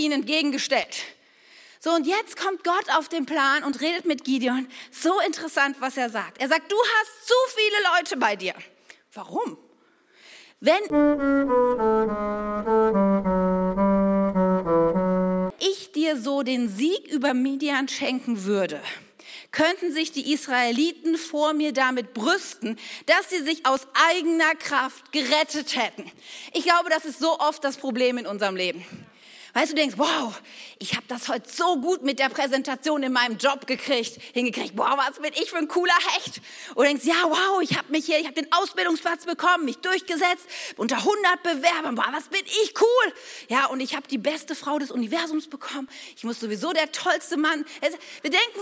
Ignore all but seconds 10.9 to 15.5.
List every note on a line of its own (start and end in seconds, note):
10.90 11.16 D4
11.16 11.45 C#4
11.46 11.75 B3
11.77 12.05 A3
12.05 12.63 G#3
12.64 12.92 A3
12.92 13.21 G3
13.23 13.75 F#3
13.75 14.32 G3
14.33 14.62 F#3
14.64 14.93 E3
14.93 15.50 F#3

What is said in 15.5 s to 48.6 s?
ich dir so den Sieg über Midian schenken würde, könnten sich die Israeliten vor mir damit brüsten, dass sie sich aus eigener Kraft gerettet hätten. Ich glaube, das ist so oft das Problem in unserem Leben. Weißt du, denkst, wow, ich habe das heute so gut mit der Präsentation in meinem Job gekriegt, hingekriegt. Wow, was bin ich für ein cooler Hecht? Oder denkst, ja, wow, ich habe mich hier, ich habe den Ausbildungsplatz bekommen, mich durchgesetzt, unter 100 Bewerbern. Wow, was bin ich cool? Ja, und ich habe die beste Frau des Universums bekommen. Ich muss sowieso der tollste Mann. Wir denken